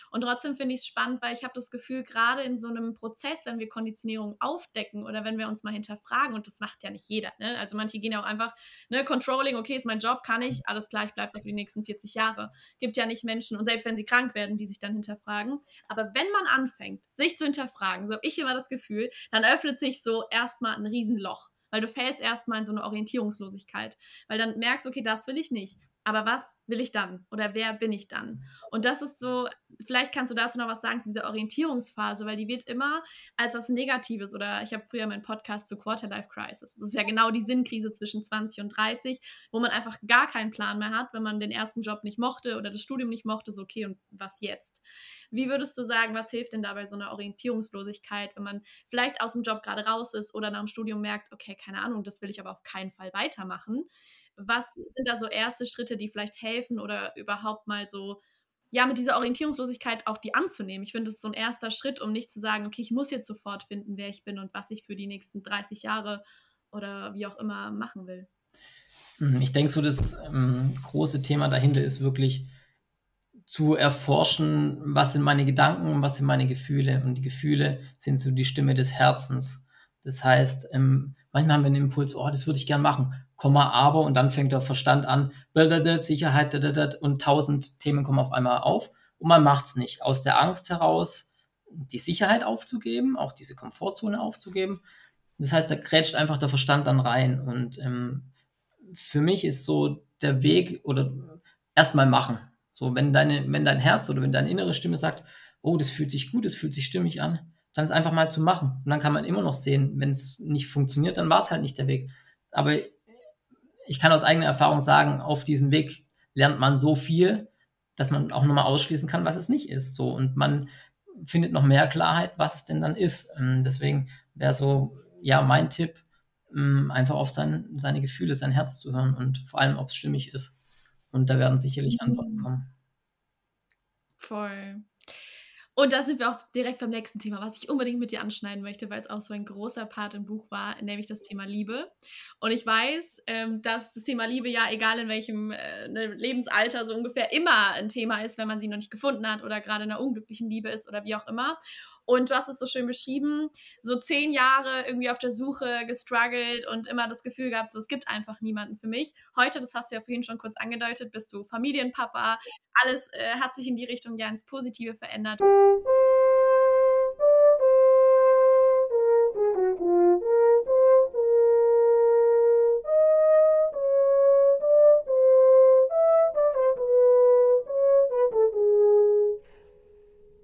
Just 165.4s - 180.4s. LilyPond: \new Staff \with { instrumentName = "horn" } { \time 4/4 \tempo 4 = 137 g'4 c''2. | d''4 c''2. | ais'4 gis'8 fis'8 f'4 ais'4 | c''4 ais'2.~ |
ais'4 dis''2 cis''4~ | cis''4 d''4 c''2 | e''4 d''8 c''8 b'2 | cis''4 b'8 a'8 gis'2 | }